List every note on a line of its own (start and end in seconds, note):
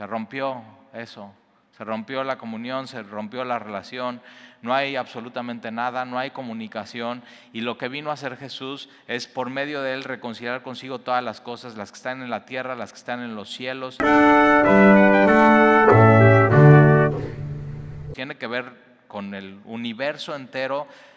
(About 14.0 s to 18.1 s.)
14.00 15.86 D4
14.00 14.63 D4
14.00 14.64 A4
14.00 14.64 F#5
14.64 15.26 G3
14.64 15.27 B4
14.64 14.95 E5
14.95 15.11 F#5
15.12 15.27 G5
15.26 15.87 A3
15.26 16.20 A4
15.26 15.89 F#5
15.89 16.51 A2
15.89 16.51 C#4
15.89 16.51 E5
16.20 16.50 G4
16.50 17.13 D3
16.50 17.14 A3
16.50 17.12 F#4
16.50 17.13 D5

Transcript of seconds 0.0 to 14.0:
Se rompió eso. Se rompió la comunión, se rompió la relación, no hay absolutamente nada, no hay comunicación. Y lo que vino a hacer Jesús es por medio de él reconciliar consigo todas las cosas, las que están en la tierra, las que están en los cielos.